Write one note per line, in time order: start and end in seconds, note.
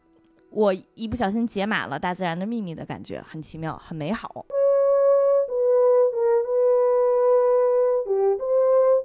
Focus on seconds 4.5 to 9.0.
4.50 5.47 C#5
5.48 6.12 B4
6.12 6.44 A#4
6.44 8.05 B4
8.06 8.38 G4
8.39 9.03 C5